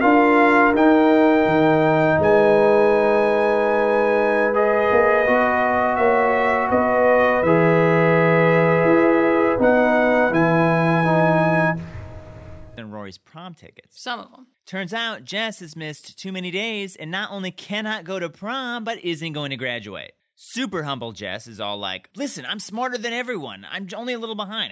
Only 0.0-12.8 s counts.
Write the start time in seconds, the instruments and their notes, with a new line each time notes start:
0.00 tuba D4, trombone F4, horn A#4, trumpet F5
0.74 tuba D#4, trombone D#4, trumpet G5
1.45 tuba D#3
2.18 tuba G#3, horn B4, trumpet G#5
4.53 trombone G#4, trumpet D#5
4.91 tuba A#3
5.26 tuba B3, trombone F#4
5.95 tuba A#3, horn C#5, trumpet E5
6.69 tuba B3, horn B4, trumpet D#5
7.42 tuba E3, trombone G#4, trumpet E5
8.84 tuba E4
9.58 tuba B3, trombone D#4, trumpet F#5
10.30 tuba E3, trombone E4, trumpet G#5
11.04 trombone D#4